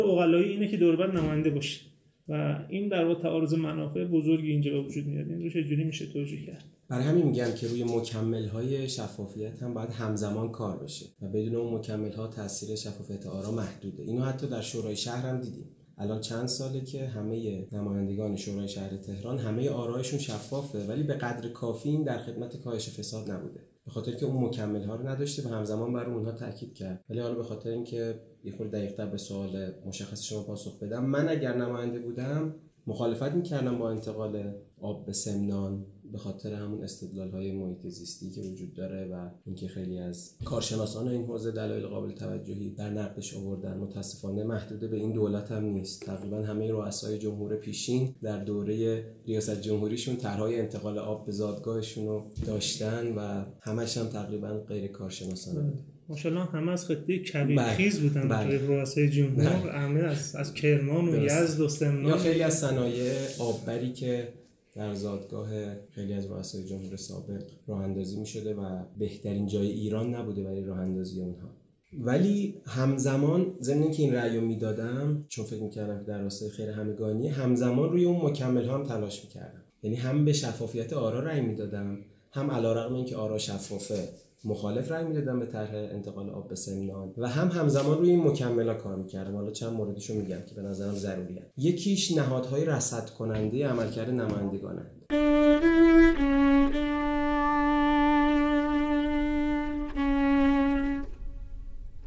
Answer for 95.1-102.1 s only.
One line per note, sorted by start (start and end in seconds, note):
95.10 95.61 D4
95.61 96.16 E4
96.17 96.71 C#4
96.72 99.94 D4
99.94 101.03 C#4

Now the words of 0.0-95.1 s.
اوغلایی اینه که دوره بعد نماینده باشه. و این در واقع تعارض منافع بزرگی اینجا به وجود میاد. این رو چجوری میشه توجیه کرد؟ برای همین میگم که روی مکمل های شفافیت هم باید همزمان کار بشه و بدون اون مکمل ها تاثیر شفافیت آرا محدوده. اینو حتی در شورای شهر هم دیدیم. الان چند ساله که همه نمایندگان شورای شهر تهران همه آرایشون شفافه ولی به قدر کافی این در خدمت کاهش فساد نبوده. به خاطر که اون مکمل ها رو نداشته و همزمان بر اونها تاکید کرد. ولی حالا به خاطر اینکه یه خورده دقیق‌تر به سوال مشخص شما پاسخ بدم من اگر نماینده بودم مخالفت می‌کردم با انتقال آب به سمنان به خاطر همون استدلال های محیط زیستی که وجود داره و اینکه خیلی از کارشناسان این حوزه دلایل قابل توجهی در نقدش آوردن. متاسفانه محدوده به این دولت هم نیست. تقریبا همه رؤسای جمهور پیشین در دوره ریاست جمهوریشون طرحهای انتقال آب به زادگاهشون رو داشتن و همش هم تقریبا غیر کارشناسانه ماشاءالله همه از خطه کبیر بله. خیز بودن بله. رؤسای جمهور بله. همه از, از کرمان و یزد و سمنان یا خیلی از صنایع آببری که در زادگاه خیلی از رؤسای جمهور سابق راه اندازی می شده و بهترین جای ایران نبوده برای راه اندازی اونها ولی همزمان ضمن که این رأی رو می‌دادم چون فکر می‌کردم که در راستای خیر همگانی همزمان روی اون مکمل هم تلاش می‌کردم یعنی هم به شفافیت آرا رأی می‌دادم هم علیرغم اینکه آرا شفافه مخالف رای می‌دادم به طرح انتقال آب به سمنان. و هم همزمان روی این مکملا کار می‌کردم حالا چند موردشو میگم که به نظرم ضروری هست یکیش نهادهای رصد کننده عملکرد نمایندگانند.